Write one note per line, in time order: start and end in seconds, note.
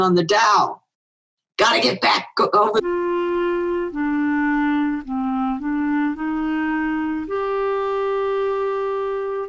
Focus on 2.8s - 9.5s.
2.80 3.91 F4
3.91 5.02 D4
5.04 5.59 C4
5.59 6.15 D4
6.15 7.26 D#4
7.26 9.49 G4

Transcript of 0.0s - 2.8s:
on the Dow. Got to get back over